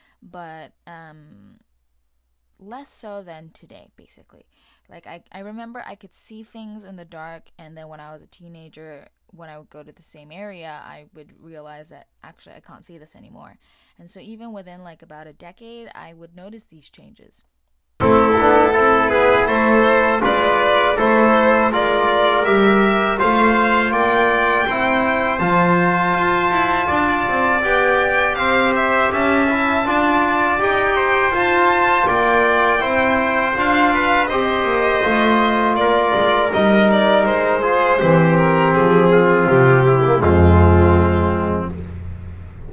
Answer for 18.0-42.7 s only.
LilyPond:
<<
  \new Staff \with { instrumentName = "violin" } { \time 4/4 \tempo 4 = 81 a'4. b'8 c''4 d''4 | c''4 d''4 e''4 f''4 | g''2 a''2~ | a''4 g''4 f''8 e''8 a''4~ |
a''4 g''4 a''4 g''4~ | g''4 f''4 dis''2 | d''4 dis''8 d''8 c''4. ais'8 | gis'4 g'4 f'2 | }
  \new Staff \with { instrumentName = "trumpet" } { \time 4/4 e'4 a'8 gis'8 a'4 b'4 | a'4 ais'2 c''4 | d''4 c''2. | d''2 c''4 e''4 |
d''4. c''4. d''4 | c''4. b'8 c''2 | ais'2~ ais'8 gis'8 g'4~ | g'8 f'4 e'8 c'2 | }
  \new Staff \with { instrumentName = "trombone" } { \time 4/4 c'8 d'8 e'2 f'4 | e'4 f'4 g'4 f'4~ | f'4 e'4 f'2~ | f'4 g'2~ g'8 e'8 |
f'4 g'4 f'2 | e'4 f'4 g'4 f'4~ | f'4 dis'4. f'8 c'4~ | c'4.~ c'16 ais16 gis2 | }
  \new Staff \with { instrumentName = "double bass" } { \time 4/4 a8 b8 c'8 b8 a4 gis4 | a4 gis4 g4 a4 | ais4 c'4 f4 f'8 e'8 | d'8 c'8 b4 c'4 cis'4 |
d'4 dis'4 f'4 ais4 | c'4 d'4 c'8 ais8 a4 | ais8 gis8 g4 gis4 e4 | f4 c4 f,2 | }
>>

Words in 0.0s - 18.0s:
but um, less so than today, basically. Like, I, I remember I could see things in the dark, and then when I was a teenager, when I would go to the same area, I would realize that actually I can't see this anymore. And so, even within like about a decade, I would notice these changes.